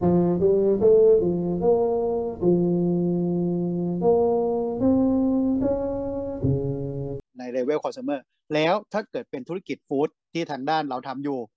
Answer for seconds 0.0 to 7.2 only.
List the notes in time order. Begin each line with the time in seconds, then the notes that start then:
0.01 F3
0.40 G3
0.80 A3
1.20 F3
1.60 A#3
2.41 F3
4.01 A#3
4.80 C4
5.61 C#4
6.43 C#3